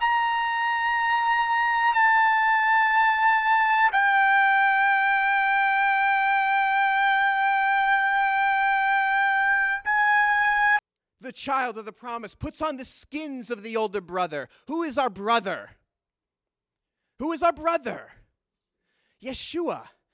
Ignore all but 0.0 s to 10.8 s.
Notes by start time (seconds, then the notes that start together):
0.00 A#5
1.93 A5
3.92 G5
9.84 G#5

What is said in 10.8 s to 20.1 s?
the child of the promise, puts on the skins of the older brother. Who is our brother? Who is our brother? Yeshua